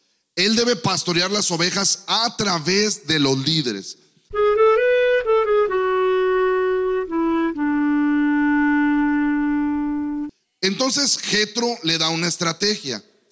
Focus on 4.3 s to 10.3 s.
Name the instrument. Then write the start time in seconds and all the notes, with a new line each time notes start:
clarinet
4.33 G#4
4.56 A4
4.76 B4
5.25 A4
5.45 G#4
5.68 F#4
7.07 E4
7.53 D4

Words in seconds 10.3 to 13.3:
Entonces Jetro le da una estrategia.